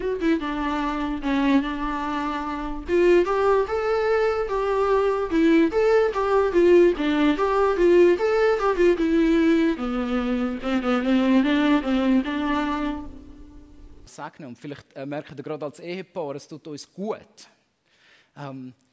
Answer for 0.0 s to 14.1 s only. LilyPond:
\new Staff \with { instrumentName = "viola" } { \time 4/4 \tempo 4 = 147 fis'8 e'8 d'2 cis'4 | d'2. f'4 | g'4 a'2 g'4~ | g'4 e'4 a'4 g'4 |
f'4 d'4 g'4 f'4 | a'4 g'8 f'8 e'2 | b2 c'8 b8 c'4 | d'4 c'4 d'2 | }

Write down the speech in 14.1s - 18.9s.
segnen. Und vielleicht äh, merkt ihr gerade als Ehepaar, es tut uns gut, ähm,